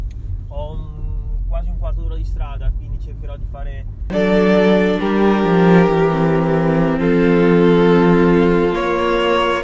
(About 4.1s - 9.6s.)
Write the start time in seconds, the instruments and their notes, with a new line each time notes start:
4.10 cello F#3, viola D4, violin A4 D5
5.00 cello G3, violin G4 A#4
5.44 cello F3
5.88 cello E3
6.09 viola C4
6.98 cello F3, violin F4 A4
8.72 viola A#3, cello A#3, violin C#5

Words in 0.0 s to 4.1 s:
ho un, quasi un quarto d'ora di strada, quindi cercherò di fare